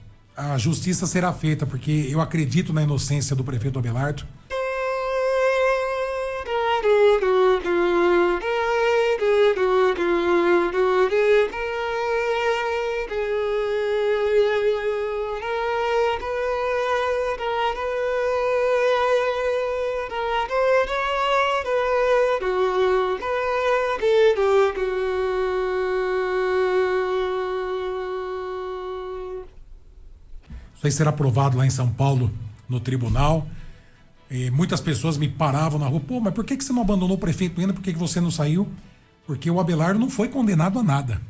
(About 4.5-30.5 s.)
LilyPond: \new Staff \with { instrumentName = "violin" } { \time 4/4 \tempo 4 = 77 c''2~ c''8 ais'8 gis'8 fis'8 | f'4 ais'4 gis'8 fis'8 f'4 | fis'8 gis'8 ais'2 gis'4~ | gis'2 ais'4 b'4~ |
b'8 ais'8 b'2. | ais'8 c''8 cis''4 b'4 fis'4 | b'4 a'8 g'8 fis'2~ | fis'1 | }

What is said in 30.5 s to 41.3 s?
Isso aí será aprovado lá em São Paulo, no tribunal. E muitas pessoas me paravam na rua, pô, mas por que, que você não abandonou o prefeito ainda? Por que, que você não saiu? Porque o Abelardo não foi condenado a nada.